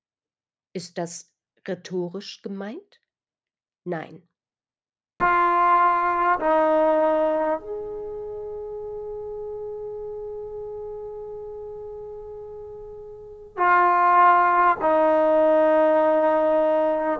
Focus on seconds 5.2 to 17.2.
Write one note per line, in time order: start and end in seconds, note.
5.20 6.39 F4
6.39 7.59 D#4
7.59 13.57 G#4
13.57 14.77 F4
14.81 17.19 D#4